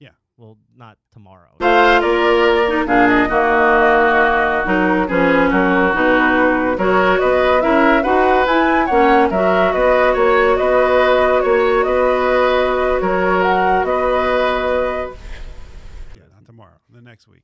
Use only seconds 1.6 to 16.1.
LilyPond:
<<
  \new Staff \with { instrumentName = "flute" } { \time 4/4 \tempo 4 = 142 f''4 d''2 f''8 dis''8~ | dis''2.~ dis''16 ais'8.~ | ais'16 b'4 ais'4 b'4.~ b'16~ | b'16 cis''4 dis''4 e''4 fis''8.~ |
fis''16 gis''4 fis''4 e''4 dis''8.~ | dis''16 cis''4 dis''2 cis''8.~ | cis''16 dis''2~ dis''8. cis''4 | fis''4 dis''2. | }
  \new Staff \with { instrumentName = "oboe" } { \time 4/4 c''4 ais'2 gis'4 | fis'1~ | fis'16 gis'4 fis'2~ fis'8.~ | fis'16 ais'4 b'4 ais'4 b'8.~ |
b'4~ b'16 cis''4 ais'4 b'8.~ | b'16 cis''4 b'2 cis''8.~ | cis''16 b'2~ b'8. ais'4~ | ais'4 b'2. | }
  \new Staff \with { instrumentName = "clarinet" } { \time 4/4 f'2~ f'8 dis'8 d'4 | ais2.~ ais16 dis'8.~ | dis'16 cis'2 dis'4.~ dis'16~ | dis'16 fis'2 e'4 fis'8.~ |
fis'16 e'4 cis'4 fis'4.~ fis'16~ | fis'1~ | fis'1~ | fis'1 | }
  \new Staff \with { instrumentName = "bassoon" } { \time 4/4 a4 ais2 ais,4 | dis2.~ dis16 fis8.~ | fis16 f4 fis4 b,4.~ b,16~ | b,16 fis4 b4 cis'4 dis'8.~ |
dis'16 e'4 ais4 fis4 b8.~ | b16 ais4 b2 ais8.~ | ais16 b2~ b8. fis4~ | fis4 b2. | }
>>